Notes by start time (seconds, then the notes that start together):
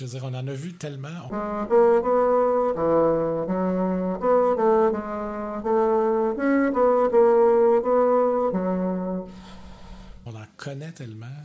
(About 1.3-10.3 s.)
1.30 G#3
1.68 A#3
2.01 B3
2.75 E3
3.47 F#3
4.19 B3
4.56 A3
4.91 G#3
5.62 A3
6.36 C#4
6.73 B3
7.11 A#3
7.82 B3
8.52 F#3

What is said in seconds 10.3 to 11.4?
on en connaît tellement,